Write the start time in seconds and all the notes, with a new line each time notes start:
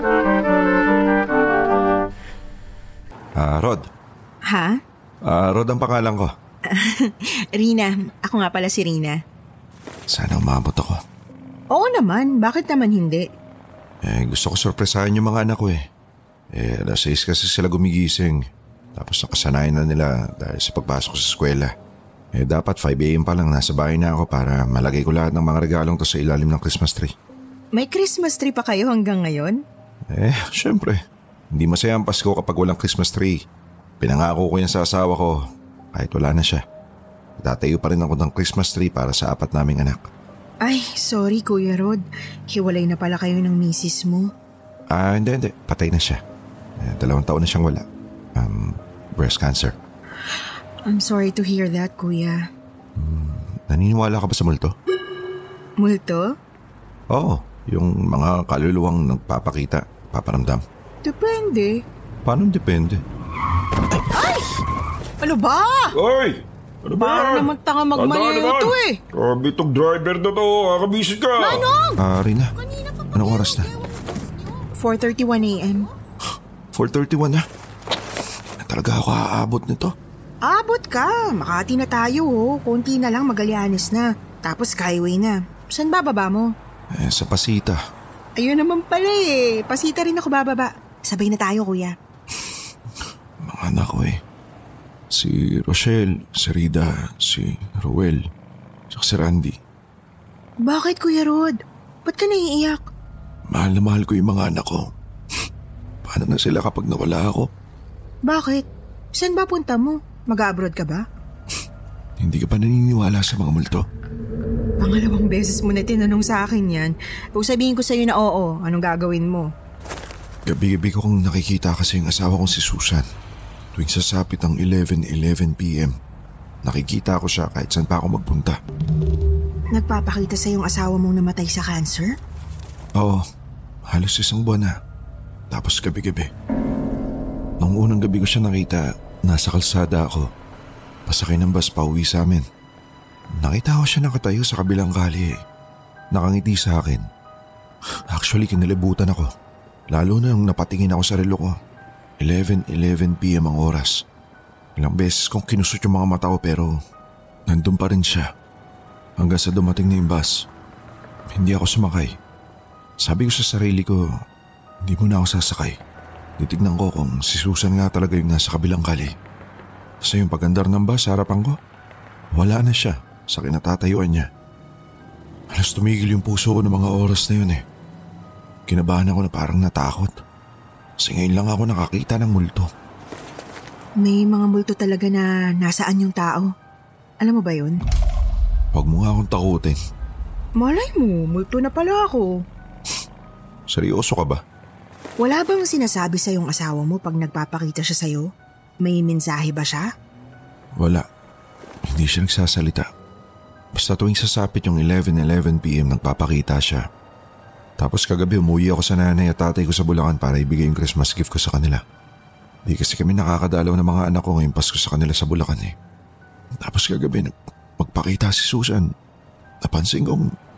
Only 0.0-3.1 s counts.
0.00 A3 D#4 F#4 C5
0.23 G3 G4
0.42 F#3 D4 A4 D5
0.63 C5
0.84 G3 A#4
1.05 G4
1.26 D3 C4 F#4 A4
1.45 A#3 G4
1.67 G2 D4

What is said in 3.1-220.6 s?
Ah, Rod. Ha? Ah, Rod ang pangalan ko. Rina. Ako nga pala si Rina. Sana umabot ako. Oo naman, bakit naman hindi? Eh, gusto ko sorpresahan yung mga anak ko eh. Eh, alas 6 kasi sila gumigising. Tapos nakasanayan na nila dahil sa pagpasok sa eskwela. Eh, dapat 5 a.m. pa lang nasa bahay na ako para malagay ko lahat ng mga regalong to sa ilalim ng Christmas tree. May Christmas tree pa kayo hanggang ngayon? Eh, syempre. Hindi masaya ang Pasko kapag walang Christmas tree. Pinangako ko yan sa asawa ko kahit wala na siya. Tatayo pa rin ako ng Christmas tree para sa apat naming anak. Ay, sorry Kuya Rod. Hiwalay na pala kayo ng misis mo. Ah, hindi, hindi. Patay na siya. Eh, dalawang taon na siyang wala. Um, breast cancer. I'm sorry to hear that, Kuya. Naniniwala ka ba sa multo? Multo? Oo, yung mga kaluluwang nagpapakita, paparamdam. Depende. Paano depende? Ano ba? Oy! Ano ba Para yan? naman tanga magmaneho to eh. Grabe itong driver na to. Kakabisit ka. Manong! Ah, Rina. Anong oras na? 4.31 a.m. 4.31 na. Na talaga ako aabot nito. Abot ka. Makati na tayo oh. Konti na lang Magallanes na. Tapos Skyway na. Saan bababa mo? Eh, sa pasita. Ayun naman pala eh. Pasita rin ako bababa. Sabay na tayo kuya. Mga anak ko eh. Si Rochelle, si Rida, si Roel, saka si Randy. Bakit Kuya Rod? Ba't ka naiiyak? Mahal na mahal ko yung mga anak ko. Paano na sila kapag nawala ako? Bakit? Saan ba punta mo? Mag-abroad ka ba? Hindi ka pa naniniwala sa mga multo? Pangalawang beses mo na tinanong sa akin yan. Kung sabihin ko sa'yo na oo, anong gagawin mo? Gabi-gabi ko kung nakikita kasi yung asawa kong si Susan. Tuwing sasapit ang 11.11pm, nakikita ko siya kahit saan pa ako magpunta. Nagpapakita sa yung asawa mong namatay sa cancer? Oo, halos isang buwan na. Tapos gabi-gabi. Nung unang gabi ko siya nakita, nasa kalsada ako. Pasakay ng bus pa uwi sa amin. Nakita ko siya nakatayo sa kabilang kali. Nakangiti sa akin. Actually, kinalibutan ako. Lalo na nung napatingin ako sa relo ko. 11.11pm ang oras. Ilang beses kong kinusot yung mga mata ko pero nandun pa rin siya. Hanggang sa dumating na yung bus. Hindi ako sumakay. Sabi ko sa sarili ko, hindi mo na ako sasakay. Titignan ko kung si Susan nga talaga yung nasa kabilang kali. Sa yung pagandar ng bus sa harapan ko, wala na siya sa kinatatayuan niya. Halos tumigil yung puso ko ng mga oras na yun eh. Kinabahan ako na parang natakot. Kasi ngayon lang ako nakakita ng multo. May mga multo talaga na nasaan yung tao. Alam mo ba yun? Huwag mo nga akong takutin. Malay mo, multo na pala ako. Seryoso ka ba? Wala bang sinasabi sa yung asawa mo pag nagpapakita siya sa'yo? May mensahe ba siya? Wala. Hindi siya nagsasalita. Basta tuwing sasapit yung 11.11pm nagpapakita siya. Tapos kagabi umuwi ako sa nanay at tatay ko sa Bulacan para ibigay yung Christmas gift ko sa kanila. Di kasi kami nakakadalaw ng mga anak ko ngayong Pasko sa kanila sa Bulacan eh. Tapos kagabi magpakita si Susan. Napansin kong